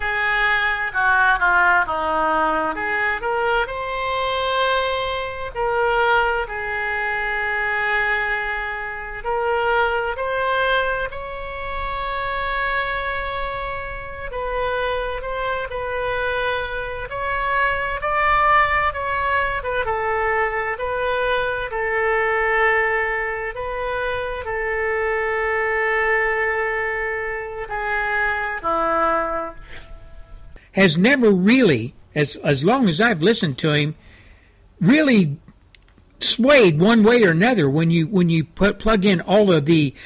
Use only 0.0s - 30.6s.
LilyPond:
\new Staff \with { instrumentName = "oboe" } { \time 4/4 \tempo 4 = 65 gis'4 fis'8 f'8 dis'4 gis'8 ais'8 | c''2 ais'4 gis'4~ | gis'2 ais'4 c''4 | cis''2.~ cis''8 b'8~ |
b'8 c''8 b'4. cis''4 d''8~ | d''8 cis''8. b'16 a'4 b'4 a'8~ | a'4. b'4 a'4.~ | a'2 gis'4 e'4 | }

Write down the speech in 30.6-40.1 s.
has never really as as long as I've listened to him really swayed one way or another when you when you put plug in all of the